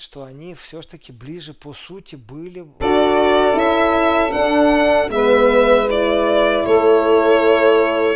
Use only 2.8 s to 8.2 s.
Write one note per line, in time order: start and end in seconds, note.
2.80 3.56 D4
2.80 3.53 F#4
2.80 5.11 A4
2.80 3.58 D5
3.53 4.33 C#4
3.53 4.30 E4
3.53 4.31 E5
4.31 5.09 D4
4.31 5.08 F#5
5.09 6.62 G#3
5.09 5.87 B3
5.09 6.65 B4
5.09 5.88 E5
5.88 8.16 E4
5.88 6.65 D5
6.65 8.16 A3
6.65 8.16 A4
6.65 8.16 C#5